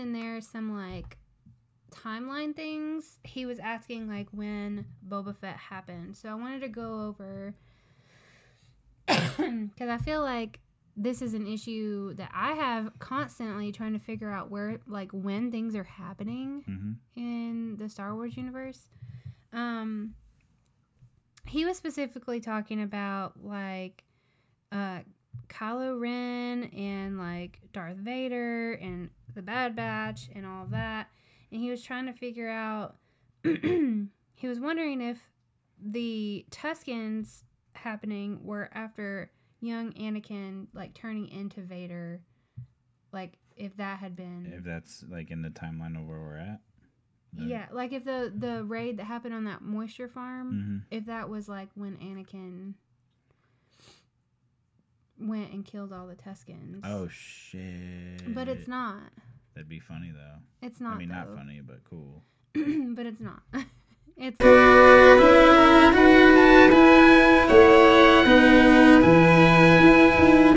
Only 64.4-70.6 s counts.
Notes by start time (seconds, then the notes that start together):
64.40 B3 F#4 B4 D5
65.18 C#4 E4 E5
65.55 A#4
65.92 D#4 F#4 B4 F#5
66.35 A5
66.70 E4 G#5
67.48 A3 C#5 F#5
68.24 B3 D#4 B4
69.01 E3 E4 G#5
69.79 E4
70.18 D#4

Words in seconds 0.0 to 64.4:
in there some like timeline things. He was asking like when Boba Fett happened. So I wanted to go over because I feel like this is an issue that I have constantly trying to figure out where like when things are happening hmm in the Star Wars universe. Um, he was specifically talking about like uh, Kylo Ren and like Darth Vader and the Bad Batch and all that, and he was trying to figure out. he was wondering if the Tuskens happening were after young Anakin like turning into Vader, like if that had been If that's like in the timeline of where we're at. yeah, like if the the raid that happened on that moisture farm, Mhm. if that was like when Anakin went and killed all the Tuskens. Oh shit! but it's not. That'd be funny though. It's not. I mean, not funny, but cool. but it's not. it's